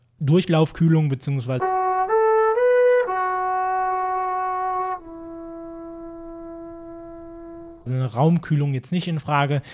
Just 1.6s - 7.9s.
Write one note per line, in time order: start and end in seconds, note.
1.60 2.08 F#4
2.08 2.55 A4
2.55 3.04 B4
3.06 4.98 F#4
4.98 7.86 E4